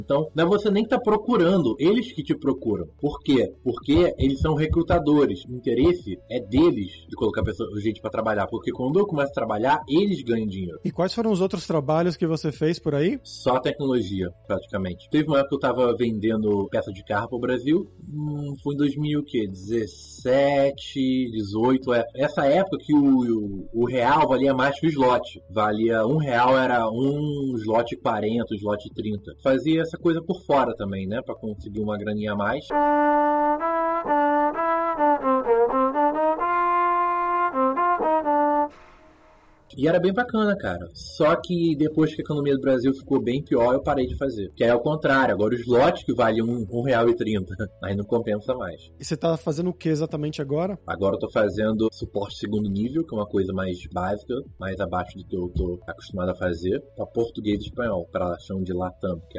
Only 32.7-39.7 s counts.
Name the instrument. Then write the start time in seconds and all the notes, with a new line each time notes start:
trombone
32.70 D4
33.59 E4
34.07 D4
34.54 E4
34.97 D4
35.21 C4
35.45 A#3
35.70 C4
35.93 D4
36.13 D#4
36.39 F4
37.52 C4
37.75 F4
38.02 D#4
38.23 D4